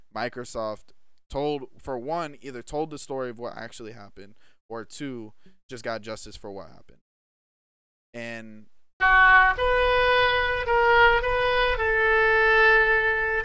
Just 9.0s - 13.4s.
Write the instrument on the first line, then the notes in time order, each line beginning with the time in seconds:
oboe
9.00 F#4
9.57 B4
10.66 A#4
11.21 B4
11.77 A4